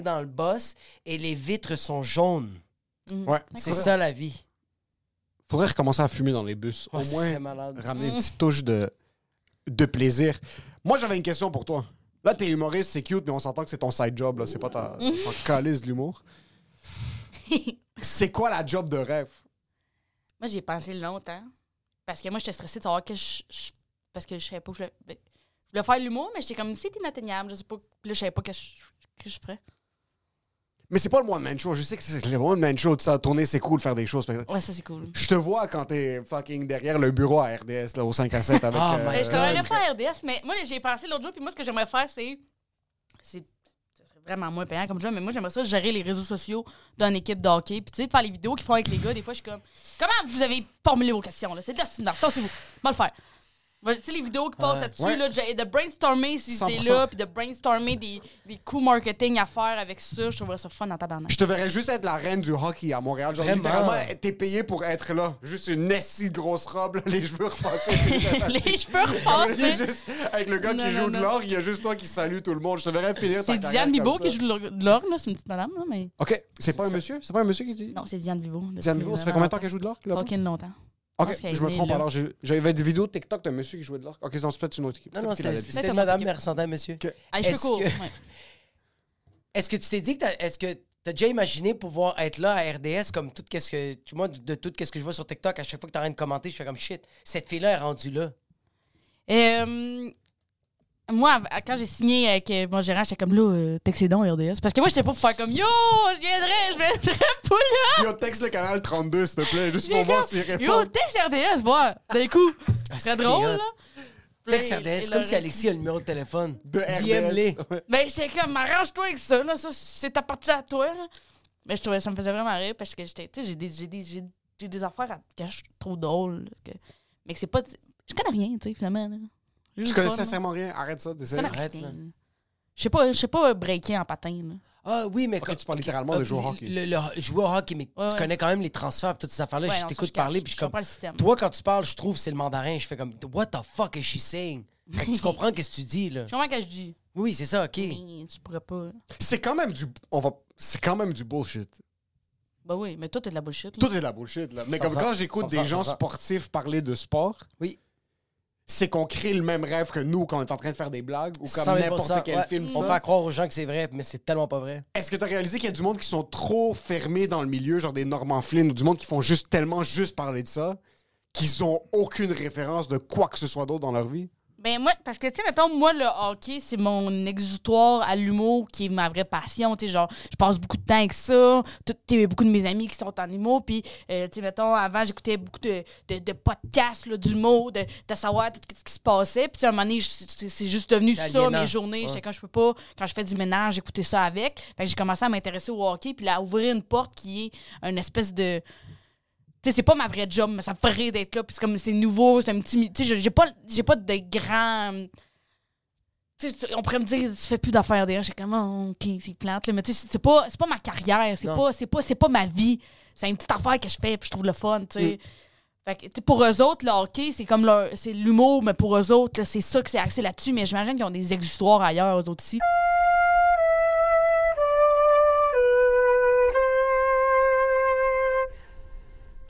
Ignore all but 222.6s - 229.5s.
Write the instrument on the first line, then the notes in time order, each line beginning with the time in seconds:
flute
222.60 F5
223.56 E5
224.55 D5
225.53 B4
226.53 C5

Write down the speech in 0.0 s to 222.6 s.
dans le boss et les vitres sont jaunes. Ouais. C'est ça la vie. Faudrait recommencer à fumer dans les bus. Ouais, Au moins, ramener une petite touche de, de plaisir. Moi, j'avais une question pour toi. Là, t'es humoriste, c'est cute, mais on s'entend que c'est ton side job, là. C'est pas ta. On s'en calisse de l'humour. C'est quoi la job de rêve? moi, j'y ai pensé longtemps. Parce que moi, j'étais stressée de savoir que je. je- parce que je savais pas que je voulais. ben, Je voulais faire l'humour, mais j'étais comme, c'est inatteignable. Je sais pas. Puis là, je savais pas que je, que je ferais. Mais c'est pas le one-man show. Je sais que c'est le one-man show, tout ça, tourner, c'est cool, faire des choses. mais Ouais, ça, c'est cool. Je te vois quand t'es fucking derrière le bureau à RDS, là, au 5 à 7 avec... Oh euh, my Mais je God. travaillerais pas à RDS, mais moi, j'ai pensé l'autre jour, puis moi, ce que j'aimerais faire, c'est. C'est. Ce serait vraiment moins payant comme job, mais moi, j'aimerais ça gérer les réseaux sociaux d'une équipe de hockey. Puis, tu sais, de faire les vidéos qu'ils font avec les gars, des fois, je suis comme. Comment vous avez formulé vos questions, là? C'est de la cinéma. Attendez-vous. Moi, le faire. Tu sais, les vidéos qui passent là-dessus, Ouais. là, de brainstormer ces 100%. idées-là, puis de brainstormer des, des coups marketing à faire avec ça, je trouverais ça fun en tabarnak. Je te verrais juste être la reine du hockey à Montréal. Genre, Vraiment. littéralement, t'es payé pour être là. Juste une nessie de grosse robe, là, les cheveux repassés. les cheveux repassés? juste, avec le gars Non, qui non, joue de l'orgue, il y a juste toi qui salue tout le monde. Je te verrais finir ta C'est carrière Diane Bibo qui joue de l'or- là. C'est une petite madame, là, mais. OK, c'est pas un monsieur? C'est pas un monsieur qui dit? Non, c'est Diane Bibo. Diane Bibo, ça fait combien de temps qu'elle joue de là-bas? Fucking longtemps. Ok, je me trompe là. alors. j'ai- J'avais des vidéos de TikTok d'un monsieur qui jouait de l'orgue. Ok, c'est peut-être une autre équipe. Non, non, c'était madame, mais à un monsieur. Ah, les cheveux Est-ce que- ouais. Est-ce que tu t'es dit que t'as- est-ce que t'as déjà imaginé pouvoir être là à RDS comme tout qu'est-ce que tu moi de, tout qu'est-ce que je vois sur TikTok à chaque fois que t'arrêtes de commenter je fais comme shit cette fille là est rendue là Euh, moi, quand j'ai signé avec euh, mon gérant, j'étais comme là, euh, textez donc RDS. Parce que moi, j'étais pas pour faire comme yo, je viendrais, je viendrais pas là. Yo, texte le canal 32, s'il te plaît, juste pour voir s'il Yo, répond. texte RDS, voir, d'un coup. Ah, Très c'est drôle, là. Texte RDS c'est comme si Alexis a le numéro de téléphone De. RDS. Ben, j'étais comme, arrange-toi avec ça, là. Ça, c'est ta partie à toi, là. Mais je trouvais ça me faisait vraiment rire parce que j'étais, tu sais, j'ai des, j'ai des, j'ai, j'ai des affaires à, que je trouve drôles. mais que c'est pas. Je connais rien, tu sais, finalement. Là. Juste connais là. sincèrement rien? Arrête ça, Je désolé. Arrête, là. Je sais pas, je sais pas breaker en patin, là. ah oui mais quand- tu parles littéralement de jouer au hockey. le, le- jouer au hockey mais Ouais, tu ouais. connais quand même les transferts et toutes ces affaires là Ouais, je t'écoute je parler puis je Je comme le système. toi quand tu parles je trouve c'est le mandarin je fais comme what the fuck is she saying? Fait que tu comprends qu'est-ce que tu dis là Je comprends que je dis. oui c'est ça ok Mais tu pourrais pas. C'est quand même du. On va. C'est quand même du bullshit. Bah oui, mais toi, t'es de la bullshit. Là. Tout est de la bullshit, là. Mais comme 100%, quand j'écoute des 100%, gens 100%. sportifs parler de sport, oui c'est qu'on crée le même rêve que nous quand on est en train de faire des blagues ou comme 100 000%, n'importe quel ouais. film. on fait croire aux gens que c'est vrai mais c'est tellement pas vrai Est-ce que tu as réalisé qu'il y a du monde qui sont trop fermés dans le milieu, genre des Norman Flynn ou du monde qui font juste tellement juste parler de ça, qu'ils ont aucune référence de quoi que ce soit d'autre dans leur vie? Ben moi, parce que, tu sais, mettons, moi, le hockey, c'est mon exutoire à l'humour qui est ma vraie passion. Tu sais, genre, je passe beaucoup de temps avec ça. Tu sais, beaucoup de mes amis qui sont en humour. Puis, euh, tu sais, mettons, avant, j'écoutais beaucoup de, de, de podcasts là, d'humour, de, de savoir tout ce qui se passait. Puis, à un moment donné, c'est juste devenu ça, aliénant. mes journées. Ouais. Quand je peux pas, quand je fais du ménage, j'écoutais ça avec. Fait que j'ai commencé à m'intéresser au hockey. Puis, là, à ouvrir une porte qui est une espèce de sais, c'est pas ma vraie job, mais ça me ferait d'être là. Puis c'est comme c'est nouveau, c'est un petit. Tu sais, j'ai pas, j'ai pas de grands. Tu sais, on pourrait me dire, tu fais plus d'affaires derrière. J'ai comme, oh, ok, c'est plate. là. Mais tu sais, c'est pas, c'est pas ma carrière, c'est pas, c'est pas, c'est pas ma vie. C'est une petite affaire que je fais, puis je trouve le fun, tu sais. Fait que, pour eux autres, le hockey, c'est comme leur, c'est l'humour, mais pour eux autres, c'est ça que c'est axé là-dessus. Mais j'imagine qu'ils ont des exutoires ailleurs, eux autres aussi.